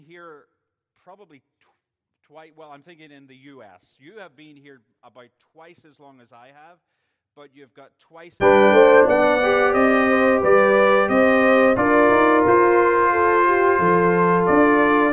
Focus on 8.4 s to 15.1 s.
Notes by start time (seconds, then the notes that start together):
8.40 G3 D4 B4 G5
8.72 A3 C5
9.06 B3 D5 F#5
9.42 G4
9.73 C4 D#5
10.08 C5
10.40 G3 B4 D5
11.08 C4 C5 D#5
11.76 D4 F4 A#4 D5
12.10 D#4
12.47 F4 C5
13.11 A4
13.46 G4
13.78 F3 A4
14.46 D4 D5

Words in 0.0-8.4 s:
here probably tw- twice, well, I'm thinking in the U.S. You have been here about twice as long as I have, but you've got twice